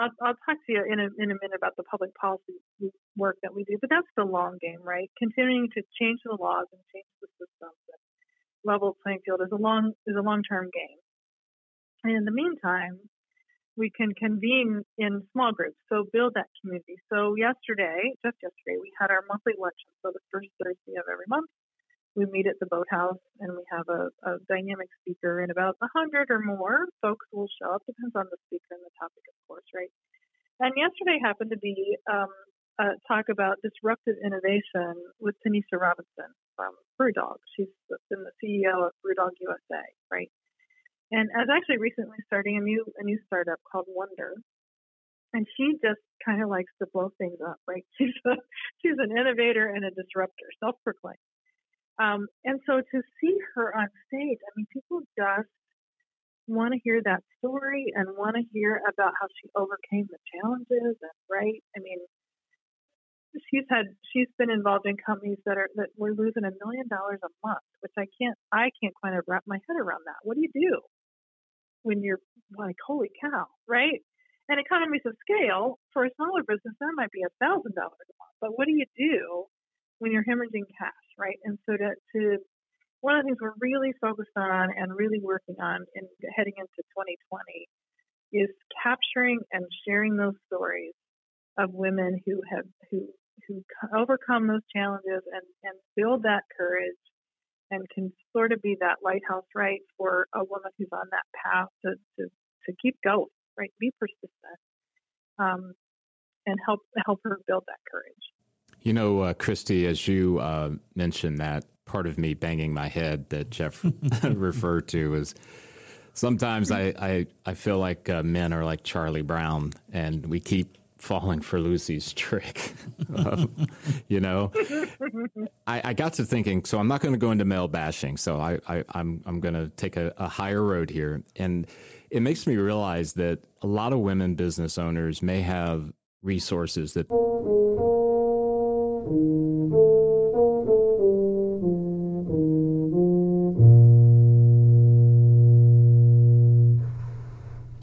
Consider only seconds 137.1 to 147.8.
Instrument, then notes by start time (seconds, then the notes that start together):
tuba
137.10 A#3
137.44 G#3
137.77 A#3
139.06 D#3
139.71 A3
140.33 A#3
140.66 A3
140.98 G3
141.61 F3
142.28 D#3
142.91 F3
143.57 A#2